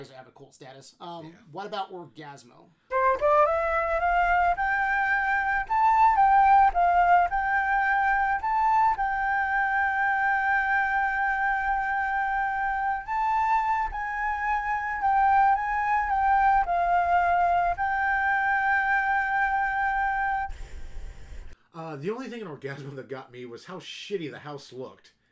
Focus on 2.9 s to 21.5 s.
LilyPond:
\new Staff \with { instrumentName = "flute" } { \time 4/4 \tempo 4 = 109 c''8 d''8 e''4 f''4 g''4~ | g''4 a''4 g''4 f''4 | g''2 a''4 g''4~ | g''1~ |
g''2~ g''8 a''4. | gis''2 g''4 gis''4 | g''4 f''2 g''4~ | g''1 | }